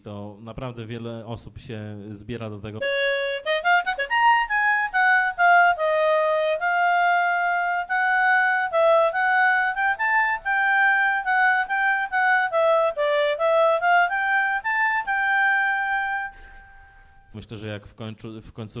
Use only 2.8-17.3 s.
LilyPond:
\new Staff \with { instrumentName = "clarinet" } { \time 4/4 \tempo 4 = 142 cis''4. dis''8 f''8 fis''16 cis''16 ais''4 | gis''4 fis''4 f''4 dis''4~ | dis''4 f''2. | fis''2 e''4 fis''4~ |
fis''8 g''8 a''4 g''2 | fis''4 g''4 fis''4 e''4 | d''4 e''4 f''8. g''4~ g''16 | a''4 g''2. | }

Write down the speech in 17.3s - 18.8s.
Myślę, że jak w końcu, w końcu